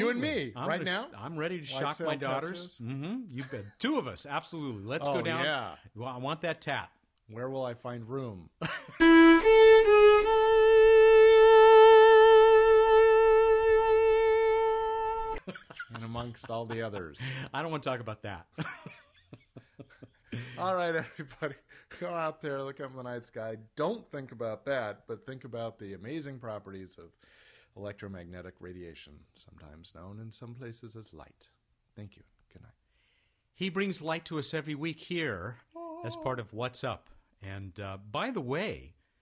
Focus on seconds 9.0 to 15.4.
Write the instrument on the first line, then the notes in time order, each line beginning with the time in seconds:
violin
9.00 E4
9.43 A4
9.85 G#4
10.24 A4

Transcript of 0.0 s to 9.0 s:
you and me. I'm right now, I'm ready to shock my daughters. Mm-hmm. You bet. Two of us, absolutely. Let's Oh, go down. yeah. Well, I want that tat. Where will I find room?